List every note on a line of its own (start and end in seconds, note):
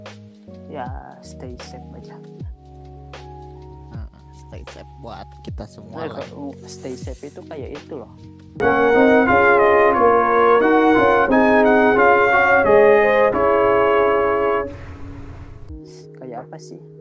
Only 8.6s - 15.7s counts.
8.60 8.95 A#3
8.60 8.93 C#4
8.60 9.27 A#4
8.60 9.26 F#5
8.93 9.28 C4
8.93 9.26 D#4
9.26 9.96 C#4
9.26 10.60 F4
9.26 9.95 G#4
9.26 9.59 F5
9.59 9.92 D#5
9.93 10.60 A#3
9.93 11.30 A#4
9.93 10.61 C#5
10.60 10.94 D#4
10.60 10.94 F#4
10.60 11.28 F#5
10.94 11.27 C#4
10.94 11.28 F4
11.27 11.94 C4
11.27 11.95 D#4
11.27 12.33 G#4
11.27 11.64 G#5
11.64 11.97 F#5
11.95 12.63 C#4
11.95 12.29 F4
11.95 12.64 F5
12.31 12.64 F#4
12.31 13.01 C#5
12.64 13.32 G#3
12.64 13.32 G#4
12.64 13.32 D#5
13.01 13.34 C5
13.32 14.67 C#4
13.32 14.66 E4
13.32 14.69 G#4
13.32 14.68 C#5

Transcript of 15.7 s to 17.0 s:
Kayak apa sih?